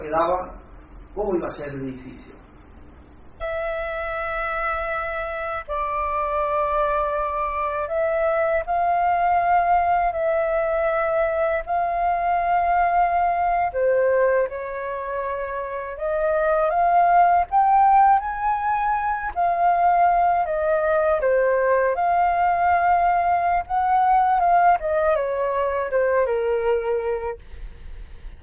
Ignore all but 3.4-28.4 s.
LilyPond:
\new Staff \with { instrumentName = "flute" } { \time 4/4 \tempo 4 = 80 e''2. d''4~ | d''2 e''4 f''4~ | f''4 e''2 f''4~ | f''4.~ f''16 c''4 cis''4~ cis''16~ |
cis''8. dis''4 f''4 g''4 gis''16~ | gis''4~ gis''16 f''4. dis''4 c''16~ | c''8. f''2~ f''16 fis''4 | f''8 dis''8 cis''4 c''8 ais'4. | }